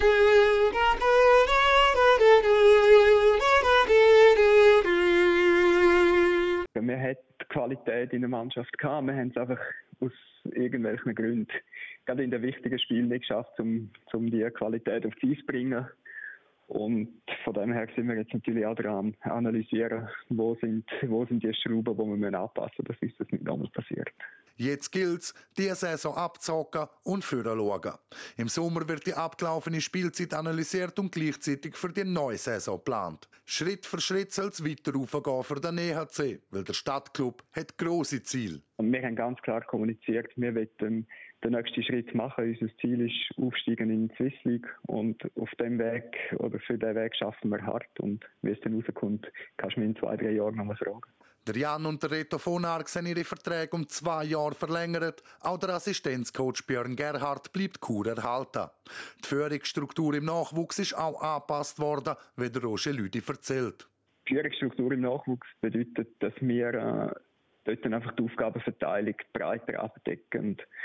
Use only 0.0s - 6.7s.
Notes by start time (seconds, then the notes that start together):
0.00 G#4
0.73 A#4
1.00 B4
1.46 C#5
1.94 B4
2.19 A4
2.42 G#4
3.39 C#5
3.62 B4
3.88 A4
4.35 G#4
4.84 F4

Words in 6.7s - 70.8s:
Wir hatten Qualität in der Mannschaft gehabt, wir haben es einfach aus irgendwelchen Gründen gerade in den wichtigen Spielen nicht geschafft, um, um die Qualität auf die Eis zu bringen. Und von dem her sind wir jetzt natürlich auch dran analysieren, wo sind, wo sind die Schrauben, die wir anpassen müssen, dass das nicht nochmal passiert. Jetzt gilt's, die Saison abzocken und schauen. Im Sommer wird die abgelaufene Spielzeit analysiert und gleichzeitig für die neue Saison geplant. Schritt für Schritt soll es weiter aufgehen für den EHC, weil der Stadtclub hat grosse Ziele. Und wir haben ganz klar kommuniziert, wir wollen den nächsten Schritt machen. Unser Ziel ist Aufsteigen in die Swiss League und auf dem Weg oder für diesen Weg schaffen wir hart und wie es dann rauskommt, kannst du mich in zwei, drei Jahren nochmal fragen. Der Jan und der Reto von Arx haben ihre Verträge um zwei Jahre verlängert. Auch der Assistenzcoach Björn Gerhardt bleibt Kur erhalten. Die Führungsstruktur im Nachwuchs ist auch angepasst worden, wie der Roger Lüdi erzählt. Die Führungsstruktur im Nachwuchs bedeutet, dass wir äh, dort einfach die Aufgabenverteilung breiter abdecken